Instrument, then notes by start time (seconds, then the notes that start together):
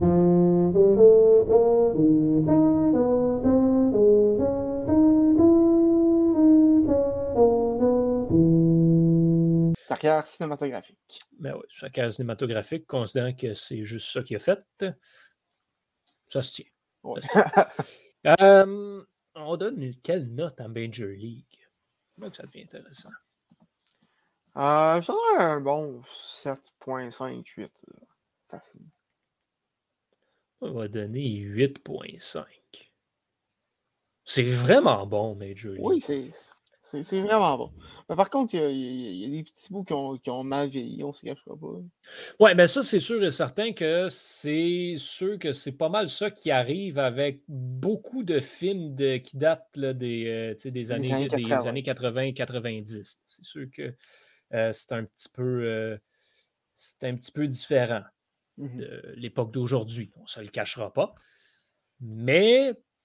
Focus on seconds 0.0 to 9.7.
tuba
0.00 F3
0.73 G3
0.96 A3
1.49 A#3
1.94 D#3
2.47 D#4
2.93 B3
3.43 C4
3.92 G#3
4.38 C#4
4.87 D#4
5.38 E4
6.34 D#4
6.87 C#4
7.35 A#3
7.79 B3
8.29 E3